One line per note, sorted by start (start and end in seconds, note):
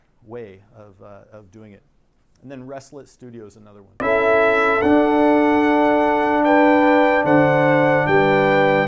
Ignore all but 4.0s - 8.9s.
4.00 4.81 C#4
4.00 4.81 E4
4.00 6.44 A4
4.00 4.81 E5
4.81 7.24 D4
4.81 8.87 D4
4.81 6.43 F#5
6.44 7.25 B4
6.44 7.25 G5
7.24 8.05 D3
7.24 8.06 C5
7.24 8.06 F#5
8.06 8.87 G3
8.06 8.87 B4
8.06 8.87 G5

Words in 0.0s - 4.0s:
way of, uh, of doing it. And then Restlet Studio is another one.